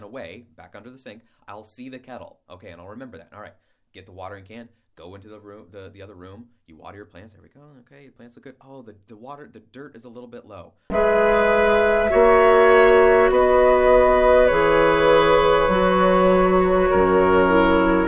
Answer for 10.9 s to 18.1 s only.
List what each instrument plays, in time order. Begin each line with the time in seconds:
10.90 bassoon G#3, clarinet G#4, oboe B4, flute E5
12.09 bassoon A#3, clarinet F#4, oboe C#5
13.30 bassoon B3, oboe B4, flute D#5
14.47 bassoon E3, clarinet G#4, flute C#5
15.68 bassoon F#3, clarinet F#4
16.90 bassoon F#2, oboe A#4
17.48 clarinet E4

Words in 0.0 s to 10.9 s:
away back under the sink, I'll see the kettle. Okay, and I'll remember that. All right, get the watering can, go into the room, the, the other room. You water your plants. There we go. Okay, your plants look good. Oh, the, the water, the dirt is a little bit low.